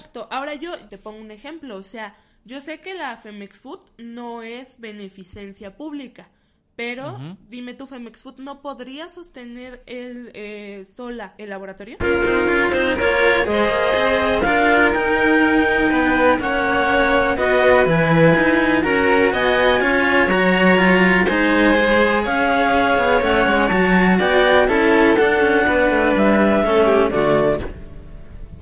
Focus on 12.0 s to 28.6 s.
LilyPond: <<
  \new Staff \with { instrumentName = "clarinet" } { \time 4/4 \tempo 4 = 123 ais'4. c''8 cis''4 dis''4~ | dis''4 f''4 g''2~ | g''4 fis''2 dis''4 | gis''2 ais''4 gis''4~ |
gis''4 ais''2 gis''4~ | gis''4 f''2 fis''4 | a''4 g''4 a''4 fis''4~ | fis''4 e''2 d''4 | }
  \new Staff \with { instrumentName = "violin" } { \time 4/4 f'2 ais'4 c''4~ | c''4 ais'2. | b'4 cis''2 b'4~ | b'2 ais'4 dis''4 |
cis''2. c''4~ | c''4 cis''2.~ | cis''4 d''4 a'2 | b'2 a'8 g'8 fis'4 | }
  \new Staff \with { instrumentName = "cello" } { \time 4/4 cis'8 dis'8 f'8 dis'8 f'4 gis'4~ | gis'4 f'4 dis'2~ | dis'4 cis'2 fis'4 | e'2 fis'2 |
f'4 fis'4 f'4 dis'4 | gis'2. cis'4 | fis'2 e'4 d'4~ | d'2 cis'4 a4 | }
  \new Staff \with { instrumentName = "cello" } { \time 4/4 ais8 c'8 cis'8 c'8 ais4 gis8 ais8 | c'4 d'4 dis'2 | b4 ais2 b4 | e4 dis'4 cis'4 b4 |
cis'4 fis2 gis4~ | gis4 cis'4. b8 a8 gis8 | fis4 b4 cis'4 d'8 cis'8 | b8 a8 g4 a4 d4 | }
>>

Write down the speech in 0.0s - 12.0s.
Exacto. Ahora yo te pongo un ejemplo, o sea, yo sé que la Femex Food no es beneficencia pública, pero dime tú, Femex Food no podría sostener el eh, sola el laboratorio.